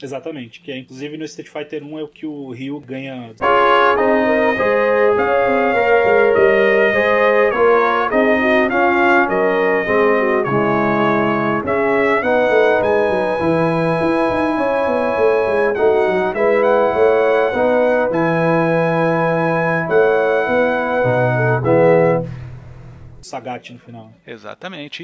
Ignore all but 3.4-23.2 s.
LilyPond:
<<
  \new Staff \with { instrumentName = "trumpet" } { \time 4/4 \tempo 4 = 102 cis''4 dis''2 f''4~ | f''4 dis''2 cis''4 | dis''4 f''4 dis''2 | cis''2 e''4 fis''4 |
gis''1~ | gis''4 fis''4 e''8 fis''4.~ | fis''4 gis''2. | fis''2. e''4 | }
  \new Staff \with { instrumentName = "horn" } { \time 4/4 gis'4. ais'8 c''4 cis''4~ | cis''2 c''4 ais'4 | gis'8 fis'8 f'4 ais'4 gis'8 fis'8 | e'2 gis'4 b'4~ |
b'2. cis''4~ | cis''4 fis'4 b'4 cis''4 | b'1 | cis''4 b'4. a'8 gis'4 | }
  \new Staff \with { instrumentName = "trombone" } { \time 4/4 f'4 dis'4 gis'2 | ais'2 gis'4 f'4 | dis'4 cis'2 c'4 | gis2 cis'4 dis'4~ |
dis'4 e'2.~ | e'4 dis'4 e'2 | dis'4 e'2.~ | e'2 dis'4 b4 | }
  \new Staff \with { instrumentName = "tuba" } { \time 4/4 cis'4 c'4 gis4 cis'8 c'8 | ais8 gis8 g4 gis4 ais4 | c'4 cis'4 fis4 gis4 | cis2 cis'4 b8 a8 |
gis8 fis8 e4 e'8 dis'8 cis'8 b8 | a8 gis8 a8 fis8 gis4 a4 | b4 e2. | a4 b4 b,4 e4 | }
>>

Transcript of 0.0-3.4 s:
Exatamente, que é inclusive no Street Fighter 1 é o que o Ryu ganha do